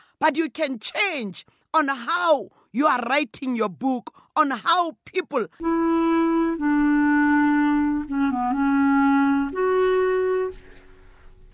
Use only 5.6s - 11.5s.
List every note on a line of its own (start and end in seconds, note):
5.60 6.57 E4
6.57 8.04 D4
8.08 8.30 C#4
8.30 8.52 B3
8.52 9.50 C#4
9.52 10.50 F#4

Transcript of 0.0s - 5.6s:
but you can change on how you are writing your book on how people